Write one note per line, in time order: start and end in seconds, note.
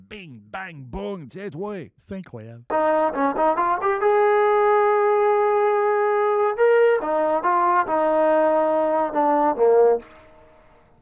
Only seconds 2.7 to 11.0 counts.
2.70 3.13 D#4
3.14 3.35 C#4
3.36 3.56 D#4
3.56 3.78 F4
3.81 4.01 G4
4.01 6.57 G#4
6.57 7.00 A#4
7.01 7.43 D#4
7.43 7.86 F4
7.86 9.13 D#4
9.13 9.56 D4
9.56 9.99 A#3